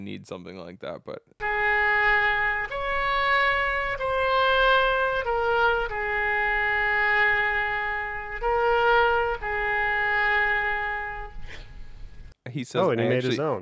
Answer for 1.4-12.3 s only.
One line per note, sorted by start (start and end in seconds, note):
1.40 2.68 G#4
2.70 3.97 C#5
3.99 5.25 C5
5.25 5.89 A#4
5.89 8.41 G#4
8.41 9.36 A#4
9.41 11.32 G#4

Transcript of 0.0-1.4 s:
need something like that. But